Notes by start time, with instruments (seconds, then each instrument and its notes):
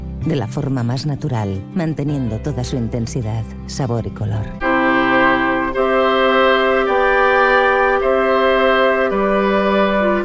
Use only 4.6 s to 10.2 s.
4.60 bassoon C3, clarinet E4, oboe G4, flute C5
5.72 bassoon C4, clarinet G4, oboe C5, flute E5
6.85 bassoon B3, oboe D5, flute G5
8.00 bassoon C4, oboe C5, flute E5
9.10 bassoon G3, oboe B4, flute D5
10.00 clarinet F4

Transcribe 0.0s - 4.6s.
De la forma más natural, manteniendo toda su intensidad, sabor y color.